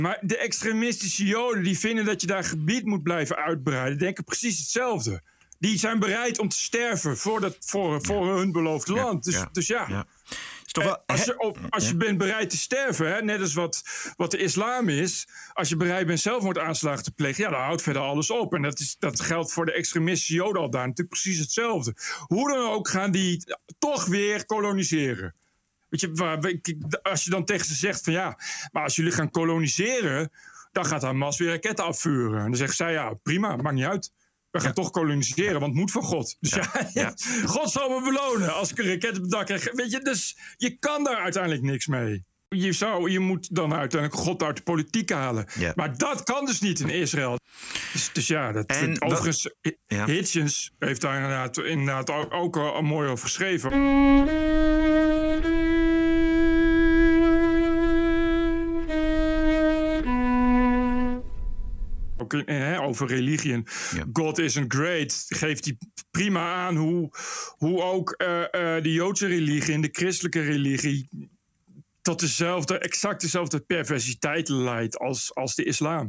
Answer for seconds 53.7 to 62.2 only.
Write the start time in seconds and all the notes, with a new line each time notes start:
53.70 C#4
54.26 D#4
55.42 E4
58.88 D#4
60.04 B3